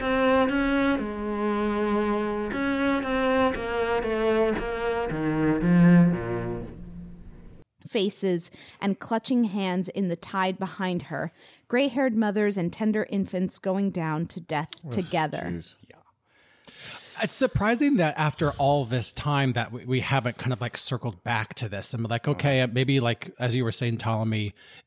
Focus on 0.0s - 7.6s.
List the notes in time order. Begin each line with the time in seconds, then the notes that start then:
0.00 C4
0.49 C#4
0.98 G#3
2.52 C#4
3.02 C4
3.55 A#3
4.02 A3
4.58 A#3
5.10 D#3
5.61 F3
6.12 A#2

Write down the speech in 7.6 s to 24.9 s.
faces and clutching hands in the tide behind her, gray haired mothers and tender infants going down to death together. It's surprising that after all this time that we, we haven't kind of like circled back to this. I'm like, okay, maybe like as you were saying, Ptolemy